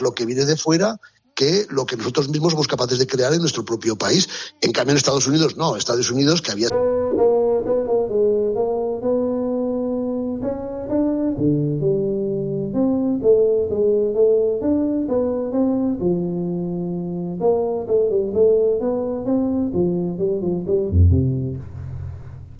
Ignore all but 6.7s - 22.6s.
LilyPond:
\new Staff \with { instrumentName = "tuba" } { \time 4/4 \tempo 4 = 129 b4 ais4 b8 ais8 gis4 | ais4 b2. | cis'4 d'4 d4 g4~ | g4 c'4 a4 gis4 |
a4 d'4 b4 c'4 | f2. ais4 | a8 g8 a4 b4 c'4 | f4 g8 f8 g8 f,8 c4 | }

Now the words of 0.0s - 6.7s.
lo que viene de fuera que lo que nosotros mismos somos capaces de crear en nuestro propio país. En cambio, en Estados Unidos, no. Estados Unidos, que había